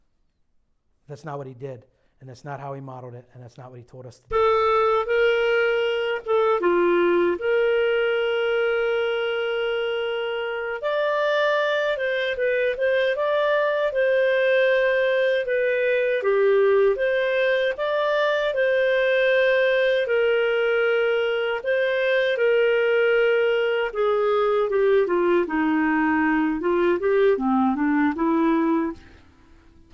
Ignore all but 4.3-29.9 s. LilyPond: \new Staff \with { instrumentName = "clarinet" } { \time 4/4 \tempo 4 = 78 a'4 ais'4. a'8 f'4 | ais'1~ | ais'8 d''4. c''8 b'8 c''8 d''8~ | d''8 c''2 b'4 g'8~ |
g'8 c''4 d''4 c''4.~ | c''8 ais'2 c''4 ais'8~ | ais'4. gis'4 g'8 f'8 dis'8~ | dis'4 f'8 g'8 c'8 d'8 e'4 | }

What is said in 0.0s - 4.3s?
That's not what he did, and that's not how he modeled it, and that's not what he told us to